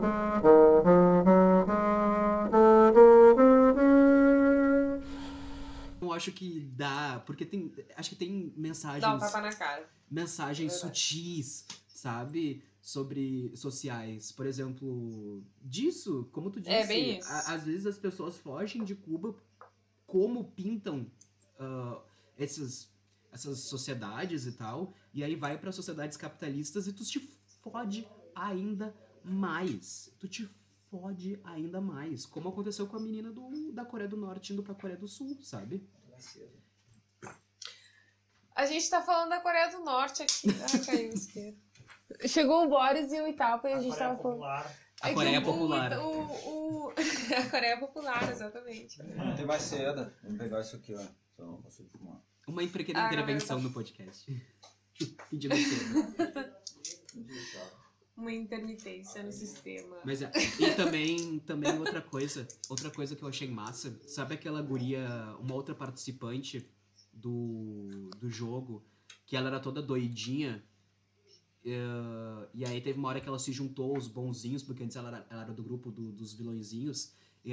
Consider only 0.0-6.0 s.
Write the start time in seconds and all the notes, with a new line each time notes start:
0.00 G#3
0.42 D#3
0.83 F3
1.24 F#3
1.66 G#3
2.51 A3
2.93 A#3
3.35 C4
3.74 C#4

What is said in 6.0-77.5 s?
eu acho que dá. Porque tem. Acho que tem mensagens. Dá um tapa na cara. mensagens É sutis, sabe? Sobre sociais. Por exemplo, disso, como tu disse, É, bem isso. a- às vezes as pessoas fogem de Cuba como pintam esses, essas sociedades e tal, e aí vai para sociedades capitalistas e tu te fode ainda mais. Tu te fode ainda mais. Como aconteceu com a menina do, da Coreia do Norte indo pra Coreia do Sul, sabe? A gente tá falando da Coreia do Norte aqui. Ah, caiu o isqueiro. Chegou o Boris e o Itapa e a, A gente Coreia tava falando. Popular. A É Coreia Popular. O, o- a Coreia Popular, exatamente. Tem mais seda. Vamos pegar isso aqui, ó. Eu não consigo fumar. Uma pequena Ah, intervenção não, no podcast. Pedindo cena. Uma intermitência no sistema. Mas é, e também, também outra coisa, outra coisa que eu achei massa, sabe aquela guria, uma outra participante do, do jogo, que ela era toda doidinha, eh, e aí teve uma hora que ela se juntou aos bonzinhos, porque antes ela era, ela era do grupo do- dos vilõezinhos, e